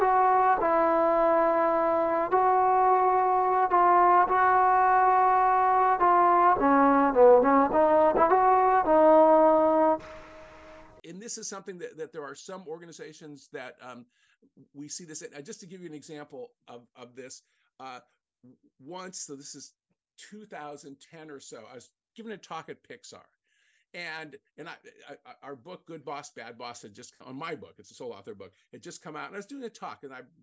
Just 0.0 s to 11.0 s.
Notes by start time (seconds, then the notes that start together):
0.00 F#4
0.60 E4
2.31 F#4
3.70 F4
4.28 F#4
5.99 F4
6.59 C#4
7.13 B3
7.41 C#4
7.72 D#4
8.16 E4
8.29 F#4
8.85 D#4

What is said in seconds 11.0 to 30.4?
And this is something that that there are some organizations that um, we see this. In. Just to give you an example of of this, uh, once so this is 2010 or so. I was giving a talk at Pixar, and and I, I, our book good boss bad boss had just on my book it's a sole author book it just come out and i was doing a talk. And i